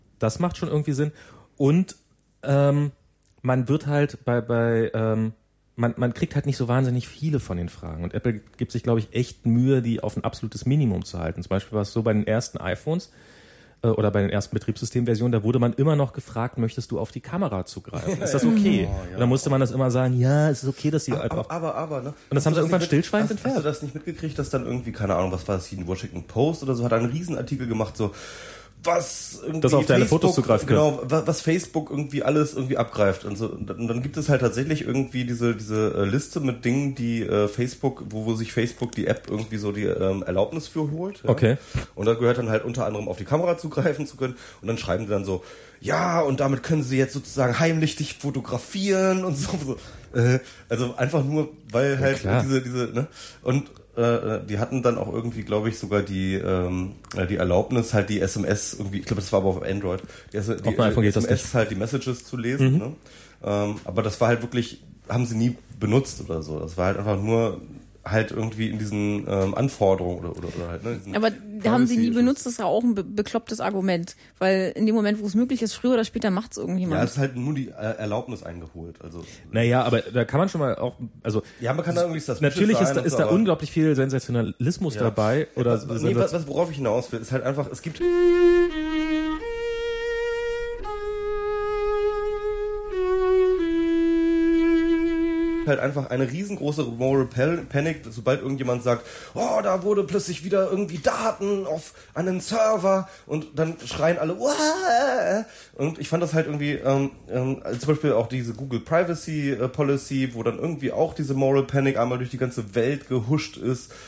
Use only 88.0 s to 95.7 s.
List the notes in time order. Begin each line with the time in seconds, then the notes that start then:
88.00 F4
88.69 D#4
89.40 A#4
90.84 G#4
92.91 F#4
93.58 E4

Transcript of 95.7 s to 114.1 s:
halt einfach eine riesengroße Moral Panic, sobald irgendjemand sagt, oh, da wurde plötzlich wieder irgendwie Daten auf einen Server und dann schreien alle, Wah! Und ich fand das halt irgendwie, ähm, ähm, zum Beispiel auch diese Google Privacy äh, Policy, wo dann irgendwie auch diese Moral Panic einmal durch die ganze Welt gehuscht ist